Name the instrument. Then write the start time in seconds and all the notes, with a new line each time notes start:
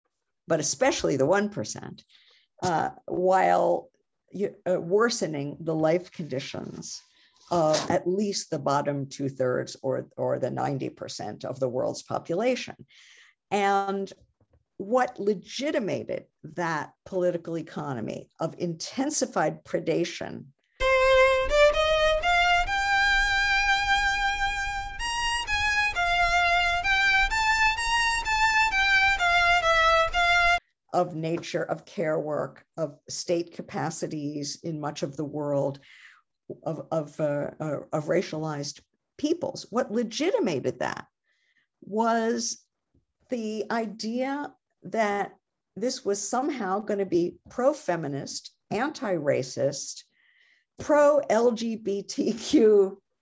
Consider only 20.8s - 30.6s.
violin
20.80 C5
21.48 D5
21.73 D#5
22.22 F5
22.66 G5
24.98 A#5
25.47 G#5
25.95 F5
26.83 G5
27.30 A5
27.76 A#5
28.25 A5
28.71 G5
29.18 F5
29.61 E5
30.13 F5